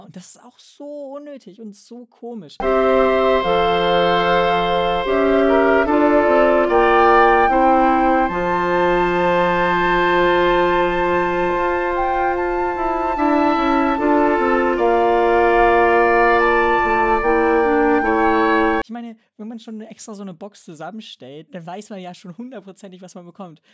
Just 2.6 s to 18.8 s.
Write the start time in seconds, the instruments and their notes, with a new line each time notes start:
2.60 bassoon C4, clarinet G4, oboe C5, flute E5
3.43 bassoon F3, clarinet A4, flute F5
5.04 bassoon C#4, clarinet G4, flute E5
5.47 oboe A#4
5.85 bassoon D4, clarinet F4, oboe A4, flute D5
6.26 bassoon C4
6.68 bassoon A#3, oboe D5, flute G5
7.48 bassoon C4, clarinet E4, oboe C5
8.28 bassoon F3, clarinet F4, flute A5
11.54 bassoon F4
11.95 flute G5
12.36 flute A5
12.76 bassoon E4
13.16 bassoon D4, clarinet E4, oboe E5
13.56 bassoon C#4
13.98 bassoon D4, clarinet F4, oboe A4
14.38 bassoon C4
14.77 bassoon A#3, oboe D5, flute F5
16.39 flute A5
16.84 bassoon A3
17.21 bassoon A#3, clarinet E4, flute G5
17.64 clarinet D4
18.01 bassoon A3, clarinet E4, oboe C#5